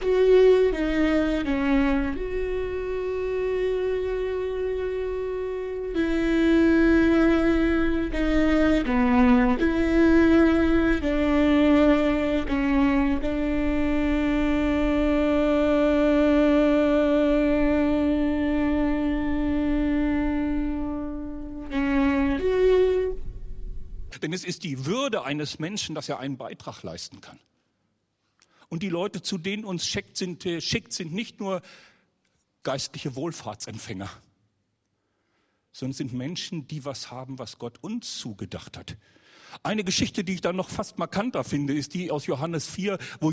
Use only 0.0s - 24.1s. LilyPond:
\new Staff \with { instrumentName = "viola" } { \time 4/4 \tempo 4 = 83 fis'4 dis'4 cis'4 fis'4~ | fis'1~ | fis'16 e'2. dis'8.~ | dis'16 b4 e'2 d'8.~ |
d'4~ d'16 cis'4 d'4.~ d'16~ | d'1~ | d'1~ | d'2 cis'4 fis'4 | }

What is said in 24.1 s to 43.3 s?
Denn es ist die Würde eines Menschen, dass er einen Beitrag leisten kann. Und die Leute, zu denen uns schickt, sind, äh, schickt, sind nicht nur geistliche Wohlfahrtsempfänger, sondern sind Menschen, die was haben, was Gott uns zugedacht hat. Eine Geschichte, die ich dann noch fast markanter finde, ist die aus Johannes 4, wo